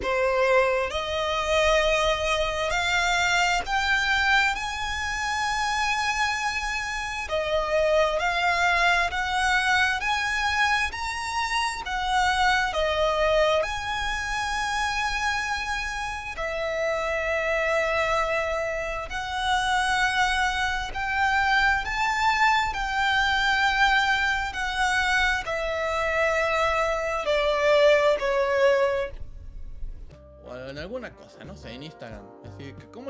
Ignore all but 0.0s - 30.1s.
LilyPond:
\new Staff \with { instrumentName = "violin" } { \time 4/4 \tempo 4 = 66 c''4 dis''2 f''4 | g''4 gis''2. | dis''4 f''4 fis''4 gis''4 | ais''4 fis''4 dis''4 gis''4~ |
gis''2 e''2~ | e''4 fis''2 g''4 | a''4 g''2 fis''4 | e''2 d''4 cis''4 | }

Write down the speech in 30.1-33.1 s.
o en alguna cosa, no sé, en Instagram. Así que, ¿cómo